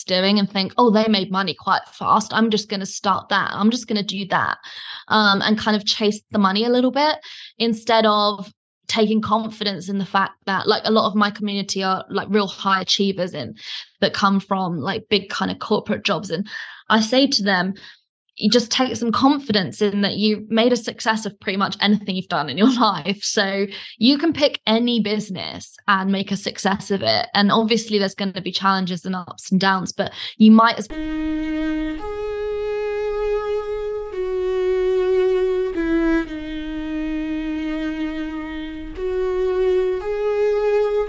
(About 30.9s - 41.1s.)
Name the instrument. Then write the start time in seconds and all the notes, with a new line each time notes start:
viola
30.90 D#4
31.99 G#4
34.12 F#4
35.74 E4
36.26 D#4
38.96 F#4
40.00 G#4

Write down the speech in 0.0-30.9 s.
doing and think oh they made money quite fast. I'm just going to start that. I'm just going to do that um, and kind of chase the money a little bit instead of taking confidence in the fact that like a lot of my community are like real high achievers in that come from like big kind of corporate jobs and i say to them you just take some confidence in that you've made a success of pretty much anything you've done in your life. So you can pick any business and make a success of it. And obviously, there's going to be challenges and ups and downs, but you might as